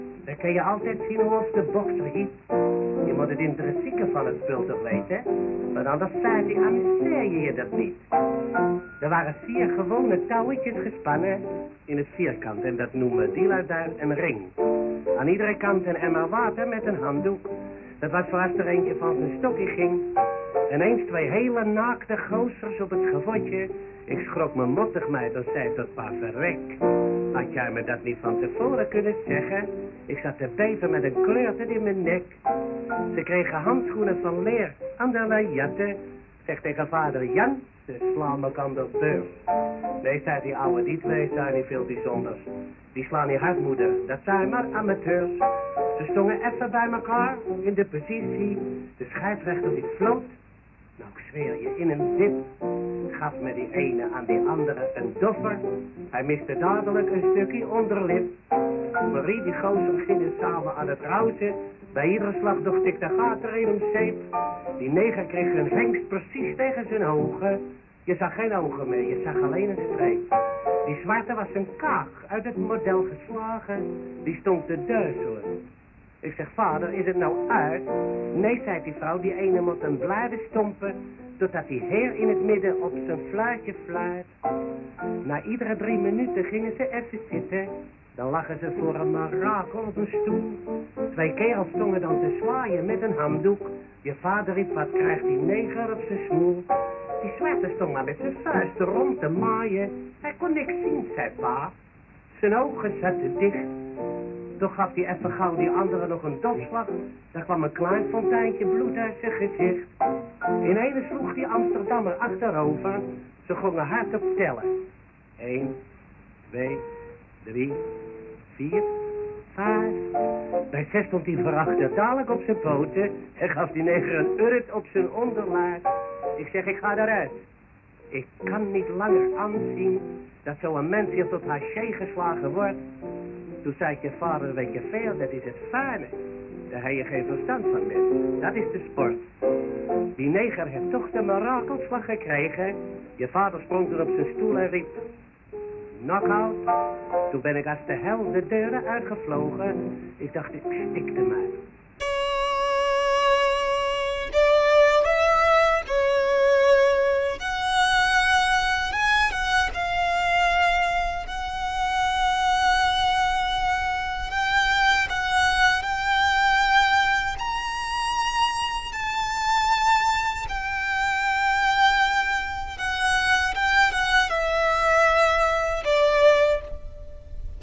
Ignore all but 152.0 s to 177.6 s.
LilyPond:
\new Staff \with { instrumentName = "violin" } { \time 4/4 \tempo 4 = 78 cis''2. d''4 | e''4 cis''2 fis''4~ | fis''4 gis''8 fis''8 f''2 | fis''1 |
g''4 fis''4 g''2 | ais''2 a''2 | g''2. fis''4 | g''8 fis''8 e''2 d''4 | }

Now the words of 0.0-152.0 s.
Dan kun je altijd zien hoe of de bokser iets. Je moet het intrinsieke van het spul toch weten, want anders feit die amuseer je dat niet. Er waren vier gewone touwetjes gespannen in het vierkant en dat noemen die daar een ring. Aan iedere kant een emmer water met een handdoek. Dat was voor als er eentje van zijn stokje ging. En eens twee hele naakte gozers op het gevotje. Ik schrok me mottig mij dan zei tot pa verrek. Had jij me dat niet van tevoren kunnen zeggen? Ik zat te beter met een kleurte in mijn nek. Ze kregen handschoenen van leer de jatten. Zeg tegen vader Jan, ze slaan me aan de deur. Nee, zei die ouwe, die twee zijn niet veel bijzonders. Die slaan niet hard, moeder, dat zijn maar amateurs. Ze stongen even bij elkaar in de positie. De scheidsrechter die floot nou, ik zweer je, in een zit gaf me die ene aan die andere een doffer. Hij miste dadelijk een stukje onderlip. Marie die gozer gingen samen aan het rousen. Bij iedere slag dacht ik de gaten in een zeep. Die neger kreeg een hengst precies tegen zijn ogen. Je zag geen ogen meer, je zag alleen een streep. Die zwarte was een kaag uit het model geslagen. Die stond te duizelen. Ik zeg, vader, is het nou uit? Nee, zei die vrouw, die ene moet een blijven stompen, totdat die heer in het midden op zijn fluitje fluit. Na iedere drie minuten gingen ze even zitten. Dan lagen ze voor een marakel op een stoel. Twee kerels stonden dan te zwaaien met een handdoek. Je vader riep, wat krijgt die neger op zijn smoel? Die zwarte stond maar met zijn vuisten rond te maaien. Hij kon niks zien, zei pa. Zijn ogen zaten dicht. Toch gaf hij even gauw die andere nog een dopslag. Daar kwam een klein fonteintje bloed uit zijn gezicht. Ineens sloeg die Amsterdammer achterover. Ze gongen hard op tellen. Eén, twee, drie, vier, vijf. Bij zes stond hij verachter dadelijk op zijn poten en gaf die neger een urrit op zijn onderlaag. Ik zeg, ik ga eruit. Ik kan niet langer aanzien dat zo'n mens hier tot haché geslagen wordt. Toen zei je vader, weet je veel, dat is het fijne. Daar heb je geen verstand van meer. Dat is de sport. Die neger heeft toch de mirakelslag gekregen. Je vader sprong er op zijn stoel en riep... Knockout. Toen ben ik als de hel de deuren uitgevlogen. Ik dacht, ik stikte mij.